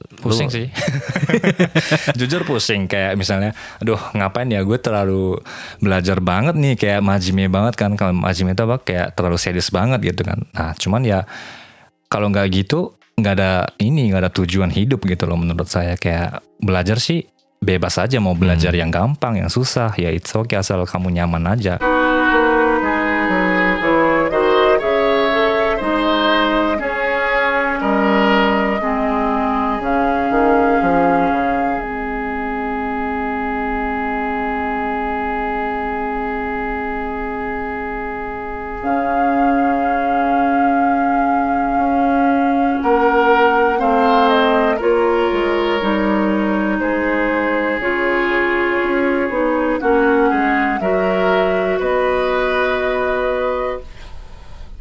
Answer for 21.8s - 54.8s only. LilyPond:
<<
  \new Staff \with { instrumentName = "flute" } { \time 4/4 \tempo 4 = 60 b'2 cis''8 dis''8 e''4 | dis''4 cis''4 dis''2 | f''2 dis''2~ | dis''1~ |
dis''4 f''2.~ | f''4 fis''4 f''8 dis''8 cis''4~ | cis''4 c''4 cis''2 | fis''4 e''4 dis''2 | }
  \new Staff \with { instrumentName = "oboe" } { \time 4/4 fis'4 gis'4. c''8 cis''4 | c''4 gis'4 ais'4 gis'4~ | gis'1~ | gis'1~ |
gis'1~ | gis'4 ais'4 c''4 ais'4~ | ais'4 gis'2. | fis'8 gis'8 ais'4 b'2 | }
  \new Staff \with { instrumentName = "clarinet" } { \time 4/4 dis'2 e'8 fis'8 gis'8 a'8 | dis'4 cis'2 c'4 | cis'2 c'2~ | c'1~ |
c'4 cis'2.~ | cis'2 c'4 f'4 | dis'2 f'4. dis'8 | cis'4 fis'2. | }
  \new Staff \with { instrumentName = "bassoon" } { \time 4/4 b8 ais8 gis8 fis8 e8 dis8 cis4 | gis4 cis'4 g4 gis4 | cis8 dis8 f8 cis8 gis2~ | gis1~ |
gis4 cis2. | cis'4 ais4 a4 ais8 gis8 | g4 gis4 cis4 cis'8 b8 | ais8 gis8 fis4 b2 | }
>>